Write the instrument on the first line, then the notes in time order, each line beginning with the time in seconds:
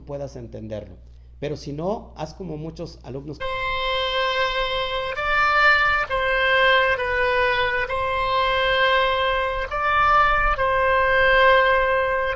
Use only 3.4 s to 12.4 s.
oboe
3.40 C5
5.16 D5
6.09 C5
6.97 B4
7.88 C5
9.70 D5
10.57 C5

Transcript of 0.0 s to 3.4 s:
puedas entenderlo. Pero si no, haz como muchos alumnos